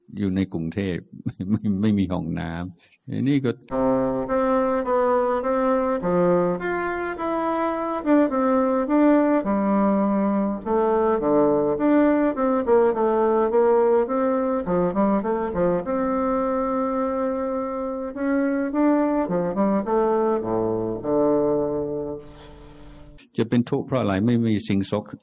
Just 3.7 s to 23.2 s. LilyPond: \new Staff \with { instrumentName = "bassoon" } { \time 4/4 \tempo 4 = 104 c4 c'4 b4 c'4 | f4 f'4 e'4. d'8 | c'4 d'4 g2 | a4 d4 d'4 c'8 ais8 |
a4 ais4 c'4 f8 g8 | a8 f8 c'2.~ | c'4 cis'4 d'4 f8 g8 | a4 a,4 d2 | }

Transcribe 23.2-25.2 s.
จะเป็นทุกข์เพราะอะไรไม่มีสิ่งศัก